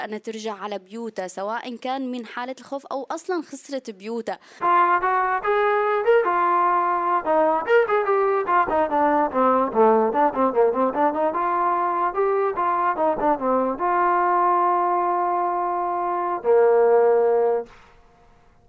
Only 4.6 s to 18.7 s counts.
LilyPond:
\new Staff \with { instrumentName = "trombone" } { \time 4/4 \tempo 4 = 147 f'4 fis'4 gis'4. ais'8 | f'2~ f'8 dis'4 ais'8 | gis'8 g'4 f'8 dis'8 d'4 c'8~ | c'8 a4 d'8 c'8 ais8 c'8 d'8 |
dis'8 f'2 g'4 f'8~ | f'8 dis'8 d'8 c'4 f'4.~ | f'1~ | f'4 ais2. | }